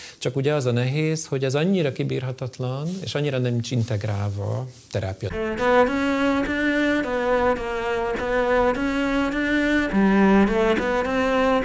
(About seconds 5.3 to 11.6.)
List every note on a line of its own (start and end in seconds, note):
5.32 5.58 A3
5.58 5.87 B3
5.87 6.45 C#4
6.46 7.04 D4
7.04 7.57 B3
7.57 8.14 A#3
8.19 8.75 B3
8.75 9.32 C#4
9.32 9.90 D4
9.92 10.48 G3
10.48 10.77 A3
10.79 11.05 B3
11.05 11.62 C4